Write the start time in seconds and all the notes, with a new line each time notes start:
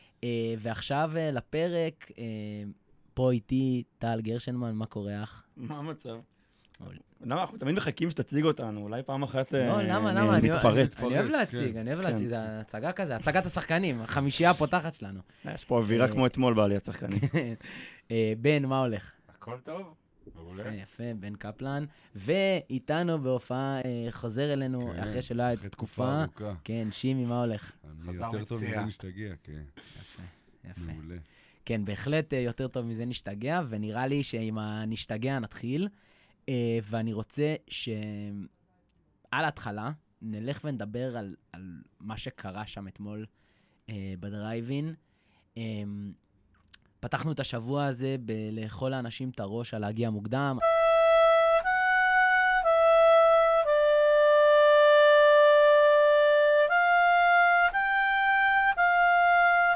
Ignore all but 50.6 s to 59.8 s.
50.60 E5
51.63 F#5
52.63 E5
53.65 D5
56.68 F5
57.72 G5
58.76 F5